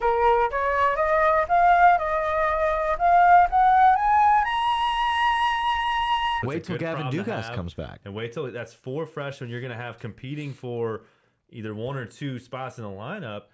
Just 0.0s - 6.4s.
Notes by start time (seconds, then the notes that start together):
0.00 A#4
0.50 C#5
0.96 D#5
1.48 F5
1.98 D#5
2.98 F5
3.50 F#5
3.95 G#5
4.44 A#5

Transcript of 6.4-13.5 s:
so wait till Gavin Dugas comes back. And wait till that's four freshmen you're going to have competing for either one or two spots in the lineup,